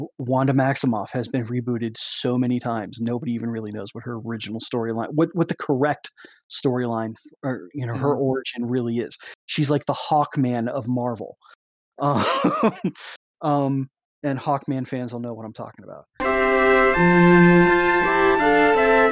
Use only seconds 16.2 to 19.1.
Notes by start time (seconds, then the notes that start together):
16.20 C4 G4 C5 E5
16.93 F3 F4 A5
17.66 F4
18.03 E4 G4
18.38 D4 A4 F5
18.74 C4 E5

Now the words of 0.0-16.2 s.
Wanda Maximoff has been rebooted so many times. Nobody even really knows what her original storyline, what what the correct storyline, or you know, her Mhm. origin really is. She's like the Hawkman of Marvel. Um, um, and Hawkman fans will know what I'm talking about.